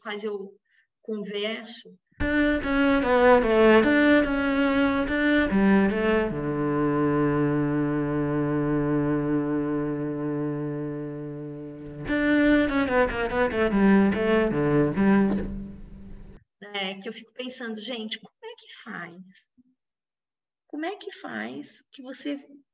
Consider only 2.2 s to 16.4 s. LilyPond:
\new Staff \with { instrumentName = "cello" } { \time 4/4 \tempo 4 = 146 d'4 cis'4 b4 a4 | d'4 cis'2 d'4 | g4 a4 d2~ | d1~ |
d1~ | d1 | d'4. cis'8 b8 ais8 b8 a8 | g4 a4 d4 g4 | }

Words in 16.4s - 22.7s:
né, que eu fico pensando, gente, como é que faz? Como é que faz que você